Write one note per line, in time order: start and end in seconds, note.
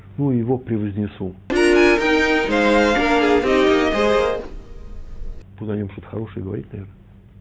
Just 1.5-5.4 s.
1.50 1.98 D4
1.50 1.98 F4
1.50 2.49 A#4
1.50 1.74 A#5
1.74 1.98 G#5
1.99 2.47 D#4
1.99 2.94 D#4
1.99 2.47 G5
2.47 2.95 G#3
2.47 2.97 C5
2.47 3.46 F5
2.94 3.42 A#3
2.94 3.42 D4
2.94 3.21 A#4
3.21 3.43 G#4
3.42 3.66 C4
3.42 3.91 D#4
3.42 3.91 G4
3.42 4.42 D#5
3.67 3.91 A#3
3.91 4.15 G#3
3.91 4.39 G#4
3.91 4.40 C5
4.15 4.39 A#3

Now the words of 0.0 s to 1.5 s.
Ну, его превознесу.